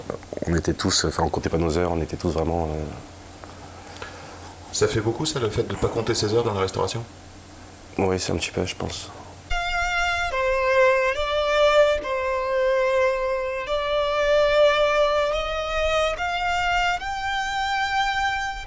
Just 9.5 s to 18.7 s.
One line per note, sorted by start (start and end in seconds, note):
9.50 10.31 F5
10.31 11.14 C5
11.14 11.98 D5
12.02 13.67 C5
13.67 15.33 D5
15.33 16.16 D#5
16.17 16.99 F5
16.99 18.66 G5